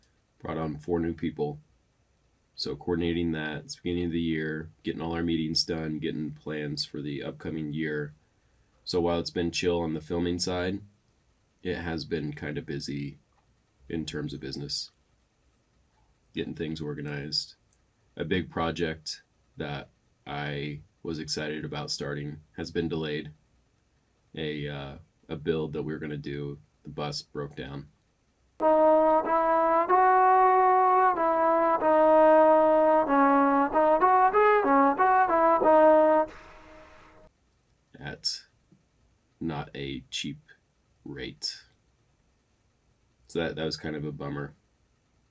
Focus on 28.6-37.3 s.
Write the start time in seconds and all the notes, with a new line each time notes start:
28.60 D#4
29.25 E4
29.88 F#4
31.16 E4
31.80 D#4
33.06 C#4
33.73 D#4
34.00 F#4
34.33 G#4
34.63 C#4
34.98 F#4
35.28 E4
35.63 D#4